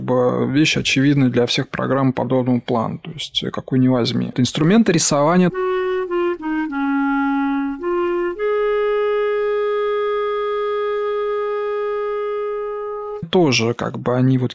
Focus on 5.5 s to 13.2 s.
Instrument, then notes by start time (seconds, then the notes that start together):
clarinet
5.50 F#4
6.07 F4
6.39 D#4
6.67 C#4
7.78 F4
8.35 G#4